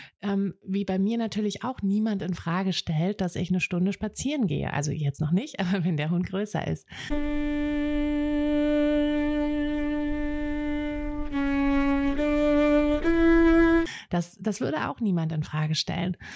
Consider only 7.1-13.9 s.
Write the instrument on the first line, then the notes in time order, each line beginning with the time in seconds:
viola
7.10 D4
11.31 C#4
12.16 D4
13.03 E4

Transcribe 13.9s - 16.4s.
das das würde auch niemand in Frage stellen.